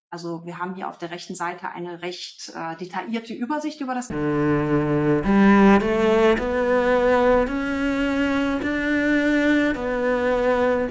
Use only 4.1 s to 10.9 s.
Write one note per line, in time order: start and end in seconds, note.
4.10 5.23 D3
5.24 5.80 G3
5.80 6.37 A3
6.38 7.47 B3
7.47 8.60 C#4
8.62 9.74 D4
9.74 10.88 B3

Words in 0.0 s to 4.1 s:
Also wir haben hier auf der rechten Seite eine recht äh, detaillierte Übersicht über das